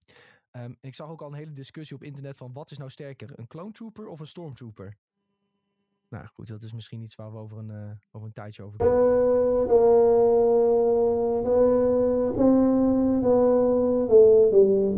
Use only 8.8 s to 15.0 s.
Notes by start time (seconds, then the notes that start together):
8.80 B3
9.67 A#3
11.44 B3
12.37 C4
13.22 B3
14.08 A3
14.52 G3